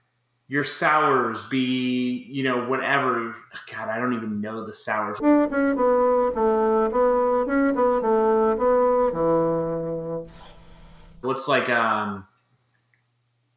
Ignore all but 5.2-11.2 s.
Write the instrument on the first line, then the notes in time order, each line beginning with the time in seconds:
bassoon
5.20 D4
5.50 C#4
5.75 B3
6.34 A3
6.91 B3
7.46 C#4
7.74 B3
8.01 A3
8.57 B3
9.12 E3